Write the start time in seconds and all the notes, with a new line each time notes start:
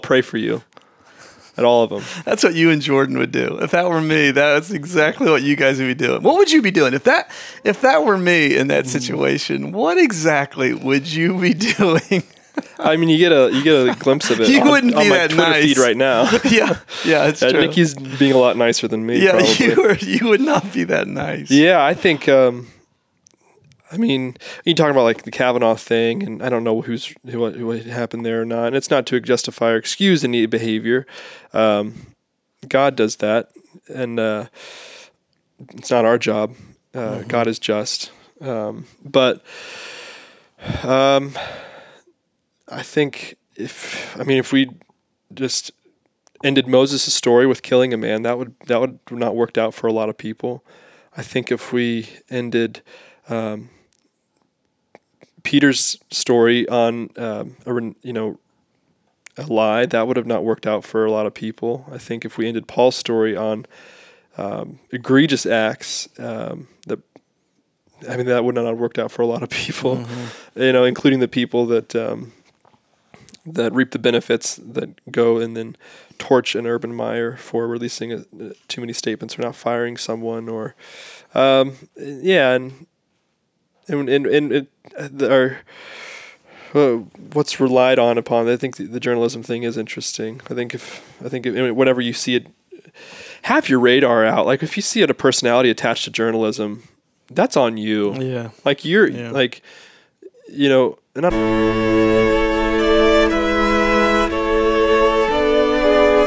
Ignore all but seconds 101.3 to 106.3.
101.30 A2 E4 A4 C#5
102.31 A3
102.78 D5
103.29 G#3 B4 E5
104.28 A3 A4 C#5
105.30 B3 D4 D5
105.82 G#4